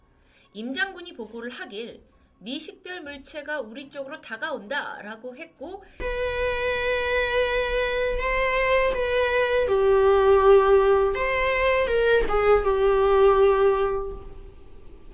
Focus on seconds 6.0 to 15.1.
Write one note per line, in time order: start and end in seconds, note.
6.00 8.19 B4
8.19 8.93 C5
8.94 9.67 B4
9.67 11.14 G4
11.14 11.87 C5
11.87 12.24 A#4
12.28 12.63 G#4
12.63 14.11 G4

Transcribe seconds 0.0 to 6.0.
임 장군이 보고를 하길 미식별 물체가 우리 쪽으로 다가온다 라고 했고